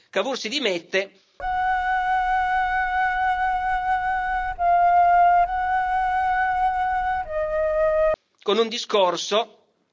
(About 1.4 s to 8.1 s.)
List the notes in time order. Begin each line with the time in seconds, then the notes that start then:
1.40 F#5
4.57 F5
5.45 F#5
7.25 D#5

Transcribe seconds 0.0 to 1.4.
Cavour si dimette